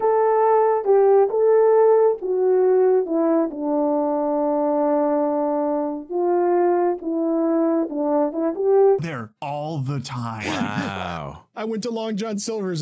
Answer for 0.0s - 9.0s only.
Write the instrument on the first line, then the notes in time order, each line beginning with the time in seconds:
horn
0.00 A4
0.84 G4
1.29 A4
2.21 F#4
3.06 E4
3.50 D4
6.09 F4
7.01 E4
7.89 D4
8.32 E4
8.55 G4